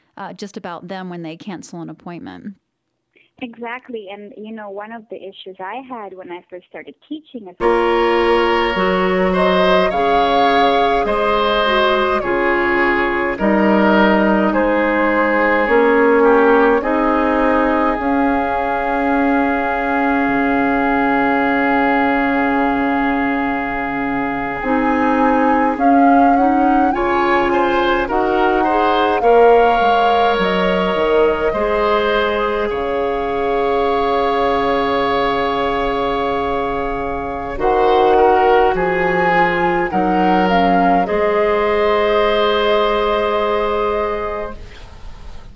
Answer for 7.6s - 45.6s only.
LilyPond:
<<
  \new Staff \with { instrumentName = "flute" } { \time 4/4 \tempo 4 = 52 cis''4. dis''8 f''4 dis''4 | cis''4 dis''4 c''4 cis''4 | dis''4 f''2.~ | f''2~ f''8. gis''4 f''16~ |
f''16 fis''8 gis''4 fis''4 f''4 dis''16~ | dis''4.~ dis''16 f''2~ f''16~ | f''2 fis''4 gis''4 | fis''8 f''8 dis''2. | }
  \new Staff \with { instrumentName = "oboe" } { \time 4/4 ais'4. c''8 cis''4 c''4 | gis'4 ais'4 gis'4. g'8 | gis'1~ | gis'1~ |
gis'8. cis''8 c''8 ais'8 c''8 cis''4~ cis''16~ | cis''8. c''4 cis''2~ cis''16~ | cis''2 c''8 ais'8 gis'4 | ais'4 c''2. | }
  \new Staff \with { instrumentName = "clarinet" } { \time 4/4 f'4 fis'4 gis'4. fis'8 | f'4 dis'2 cis'4 | dis'4 cis'2.~ | cis'2~ cis'8. dis'4 cis'16~ |
cis'16 dis'8 f'4 fis'8 gis'8 ais'4~ ais'16~ | ais'8. gis'2.~ gis'16~ | gis'2 fis'4. f'8 | dis'8 cis'8 gis'2. | }
  \new Staff \with { instrumentName = "bassoon" } { \time 4/4 ais4 fis4 cis4 gis4 | cis4 g4 gis4 ais4 | c'4 cis'2 cis4~ | cis2~ cis8. c'4 cis'16~ |
cis'8. cis4 dis'4 ais8 gis8 fis16~ | fis16 dis8 gis4 cis2~ cis16~ | cis2 dis4 f4 | fis4 gis2. | }
>>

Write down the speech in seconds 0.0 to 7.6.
uh, just about them when they cancel an appointment. Exactly. And, you know, one of the issues I had when I first started teaching is